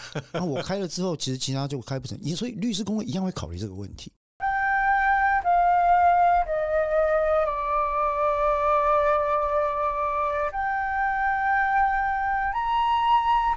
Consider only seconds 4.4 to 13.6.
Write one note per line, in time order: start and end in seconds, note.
4.40 5.42 G5
5.43 6.45 F5
6.45 7.46 D#5
7.46 10.51 D5
10.51 12.52 G5
12.52 13.54 A#5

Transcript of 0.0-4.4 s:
然后我开了之后，其实其他就开不成。也所以律师公会一样会考虑这个问题。